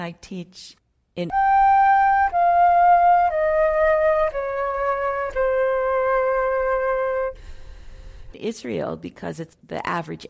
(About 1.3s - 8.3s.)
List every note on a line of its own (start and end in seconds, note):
1.30 2.30 G5
2.31 3.30 F5
3.30 4.30 D#5
4.32 5.32 C#5
5.34 7.34 C5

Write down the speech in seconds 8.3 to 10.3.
Israel because it's the average